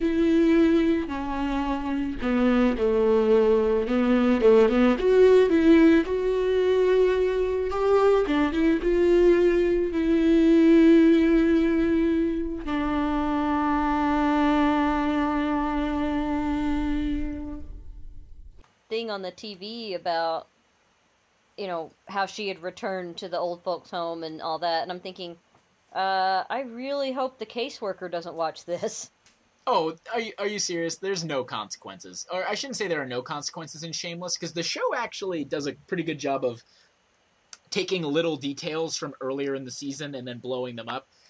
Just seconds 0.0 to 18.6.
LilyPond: \new Staff \with { instrumentName = "viola" } { \time 4/4 \tempo 4 = 109 e'2 cis'2 | b4 a2 b4 | a8 b8 fis'4 e'4 fis'4~ | fis'2 g'4 d'8 e'8 |
f'2 e'2~ | e'2. d'4~ | d'1~ | d'1 | }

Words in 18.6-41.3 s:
thing on the TV about, you know, how she had returned to the old folks' home and all that, and I'm thinking, uh, I really hope the caseworker doesn't watch this. Oh, are you, are you serious? There's no consequences. Or I shouldn't say there are no consequences in Shameless, because the show actually does a pretty good job of taking little details from earlier in the season and then blowing them up.